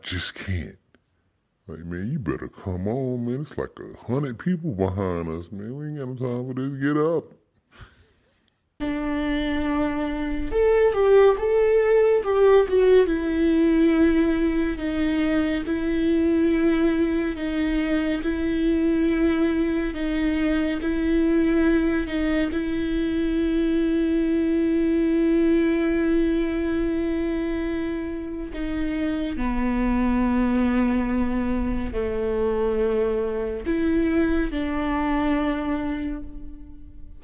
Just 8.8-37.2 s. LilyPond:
\new Staff \with { instrumentName = "viola" } { \time 4/4 \tempo 4 = 70 d'2 a'8 g'8 a'4 | g'8 fis'8 e'2 dis'4 | e'2 dis'4 e'4~ | e'4 dis'4 e'4. dis'8 |
e'1~ | e'2. dis'4 | b2. a4~ | a4 e'4 d'2 | }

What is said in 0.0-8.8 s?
just can't. Like, man, you better come on, man. It's like a hundred people behind us, man. We ain't got no time for this. Get up.